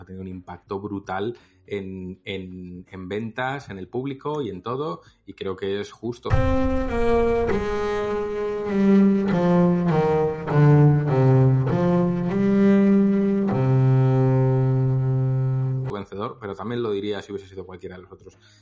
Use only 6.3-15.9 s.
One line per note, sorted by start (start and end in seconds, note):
6.30 6.88 C4
6.88 7.48 A#3
7.50 8.69 G#3
8.69 9.29 G3
9.31 9.89 F3
9.89 10.49 D#3
10.50 11.08 D3
11.08 11.68 C3
11.69 12.29 F3
12.29 13.49 G3
13.51 15.90 C3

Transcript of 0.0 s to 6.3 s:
ha tenido un impacto brutal en, en, en ventas, en el público y en todo y creo que es justo